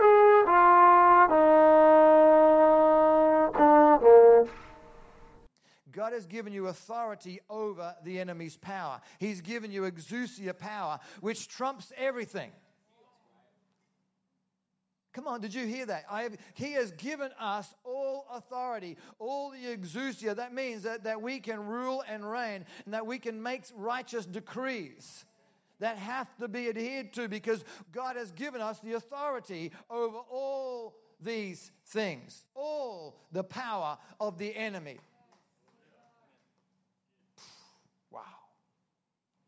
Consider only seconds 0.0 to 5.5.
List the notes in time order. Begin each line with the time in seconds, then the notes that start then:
0.00 G#4
0.46 F4
1.29 D#4
3.57 D4
4.00 A#3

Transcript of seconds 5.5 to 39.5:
God has given you authority over the enemy's power. He's given you exousia power, which trumps everything. Come on, did you hear that? Have, he has given us all authority, all the exousia. That means that, that we can rule and reign and that we can make righteous decrees that have to be adhered to because God has given us the authority over all these things, all the power of the enemy. Wow.